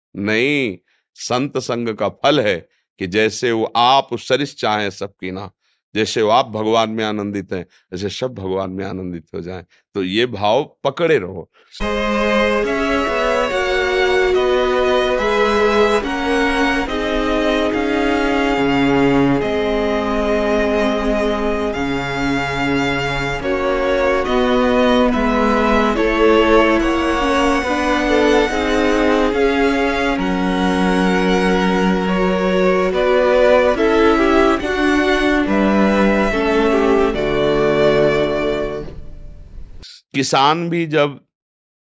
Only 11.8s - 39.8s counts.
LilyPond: <<
  \new Staff \with { instrumentName = "violin" } { \time 4/4 \tempo 4 = 71 dis''4 e''4 fis''4 dis''4 | e''4 fis''4 dis''4 f''4~ | f''4 dis''2~ dis''8. f''16~ | f''4.~ f''16 cis''4 dis''4 e''16~ |
e''8. cis''4 fis''2~ fis''16~ | fis''8. f''4 fis''2~ fis''16 | cis''4 d''4 e''4 fis''4 | e''2 d''2 | }
  \new Staff \with { instrumentName = "violin" } { \time 4/4 c''4 cis''2 b'4~ | b'4 ais'4 gis'2~ | gis'1~ | gis'4.~ gis'16 fis'2 b'16~ |
b'8. a'4 cis''4 b'8 a'8 gis'16~ | gis'4.~ gis'16 ais'2~ ais'16~ | ais'4 b'4 a'8 g'8 fis'4 | b'4 a'8 g'8 fis'2 | }
  \new Staff \with { instrumentName = "viola" } { \time 4/4 gis'2 fis'2 | gis'4 cis'4 dis'2 | cis'4 c'2~ c'8. cis'16~ | cis'2~ cis'8. b4~ b16~ |
b8. e'4. cis'8 d'4 dis'16~ | dis'8. cis'2.~ cis'16 | fis'2 e'4 d'4~ | d'4 cis'4 a2 | }
  \new Staff \with { instrumentName = "cello" } { \time 4/4 gis4 cis'8 b8 ais4 b4 | gis4 ais4 c'4 cis'4 | cis4 gis2~ gis8. cis16~ | cis4.~ cis16 ais4 b4 gis16~ |
gis8. a4 ais4 b4 c'16~ | c'8. cis'4 fis2~ fis16~ | fis4 b4 cis'4 d'4 | g4 a4 d2 | }
>>